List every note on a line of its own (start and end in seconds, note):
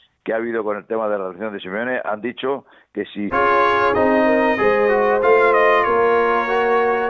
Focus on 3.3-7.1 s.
3.31 3.94 C#4
3.31 3.94 F4
3.31 4.25 G#4
3.31 3.94 C#5
3.94 4.58 C4
3.94 4.57 D#4
3.94 5.21 D#5
4.25 4.57 A#4
4.57 5.22 G#3
4.57 4.89 G#4
4.57 5.85 C5
4.89 5.20 F#4
5.21 5.86 A3
5.21 6.48 F4
5.21 5.53 F5
5.53 5.83 D#5
5.83 7.10 A#3
5.83 7.10 A#4
5.83 7.10 C#5
6.48 7.10 F#4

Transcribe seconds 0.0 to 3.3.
que ha habido con el tema de la relación de Simeone, han dicho que si